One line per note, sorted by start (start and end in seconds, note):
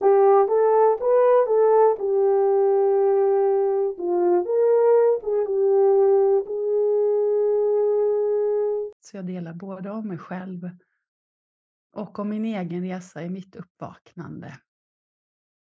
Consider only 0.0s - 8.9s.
0.01 0.47 G4
0.47 0.97 A4
1.00 1.46 B4
1.46 1.96 A4
1.98 3.97 G4
3.98 4.45 F4
4.45 5.19 A#4
5.22 5.45 G#4
5.45 6.45 G4
6.46 8.93 G#4